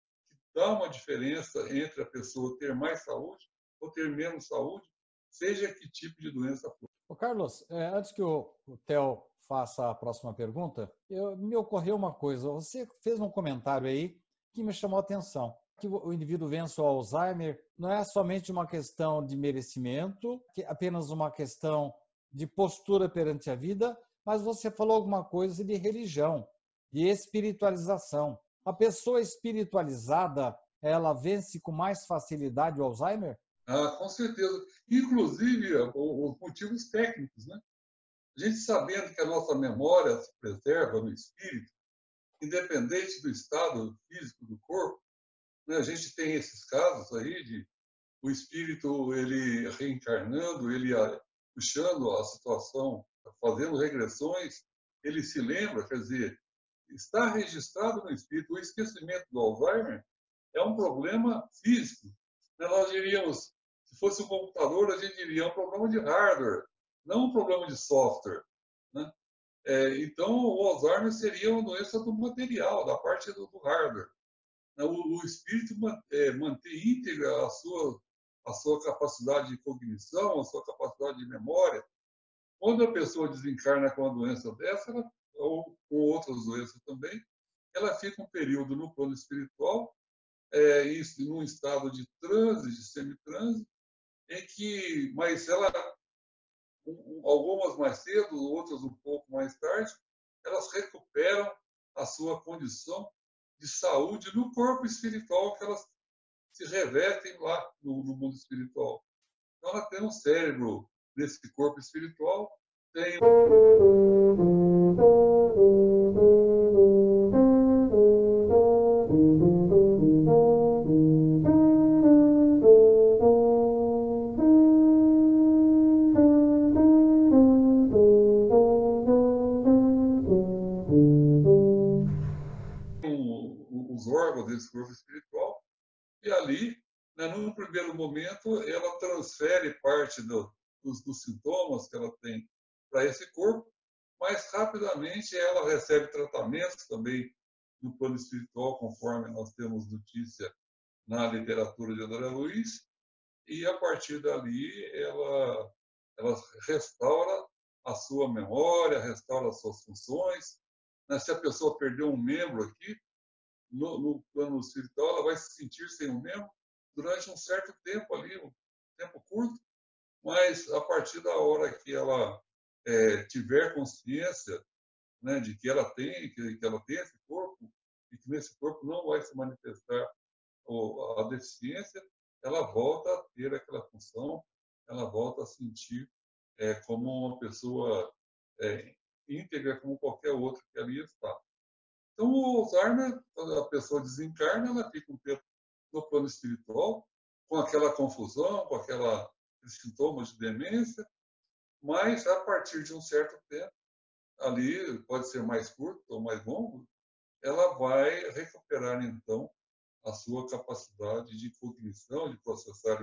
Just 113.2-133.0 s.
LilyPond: \new Staff \with { instrumentName = "tuba" } { \time 4/4 \tempo 4 = 102 ais8 a8 g4 f4 ais4 | g4 gis4 g4 c'4 | gis4 ais4 dis8 f8 g8 dis8 | ais4 dis4 dis'4 d'4 |
a4 ais2 dis'4~ | dis'2 d'4 dis'4 | c'4 gis4 ais4 b4 | c'4 fis4 d4 g4 | }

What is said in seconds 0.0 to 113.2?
que dá uma diferença entre a pessoa ter mais saúde ou ter menos saúde, seja que tipo de doença for. Ô Carlos, é, antes que o Theo faça a próxima pergunta, eu, me ocorreu uma coisa. Você fez um comentário aí que me chamou a atenção. Que o indivíduo vence o Alzheimer não é somente uma questão de merecimento, que é apenas uma questão de postura perante a vida, mas você falou alguma coisa de religião, de espiritualização. A pessoa espiritualizada, ela vence com mais facilidade o Alzheimer? Ah, com certeza. Inclusive, os motivos técnicos, né? A gente sabendo que a nossa memória se preserva no espírito, independente do estado físico do corpo? A gente tem esses casos aí de o espírito ele reencarnando, ele puxando a situação, fazendo regressões, ele se lembra, quer dizer, está registrado no espírito. O esquecimento do Alzheimer é um problema físico. Né? Nós diríamos, se fosse um computador, a gente diria é um problema de hardware não um problema de software. Né? É, então, o Alzheimer seria uma doença do material, da parte do hardware. Né? O, o espírito é, manter íntegra a sua, a sua capacidade de cognição, a sua capacidade de memória. Quando a pessoa desencarna com uma doença dessa, ela, ou com outras doenças também, ela fica um período no plano espiritual, é, em, num estado de transe, de semitranse, em que, mas ela algumas mais cedo, outras um pouco mais tarde, elas recuperam a sua condição de saúde no corpo espiritual que elas se revertem lá no, no mundo espiritual. Então, ela tem um cérebro nesse corpo espiritual, tem